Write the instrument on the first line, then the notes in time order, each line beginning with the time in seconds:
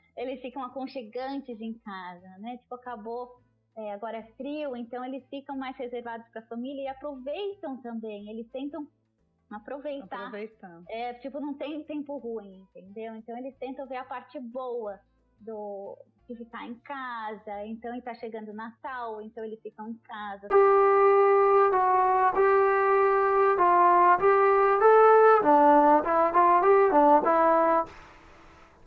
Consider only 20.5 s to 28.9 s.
trombone
20.50 G4
21.71 F#4
22.35 G4
23.57 F4
24.19 G4
24.80 A4
25.42 D4
26.04 E4
26.33 F4
26.62 G4
26.91 D4
27.24 E4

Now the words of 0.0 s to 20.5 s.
eles ficam aconchegantes em casa, né? Tipo, acabou, é, agora é frio, então eles ficam mais reservados para a família e aproveitam também, eles tentam aproveitar Aproveitar. é, tipo, não tem tempo ruim, entendeu? Então eles tentam ver a parte boa do de ficar em casa, então está chegando o Natal, então eles ficam em casa,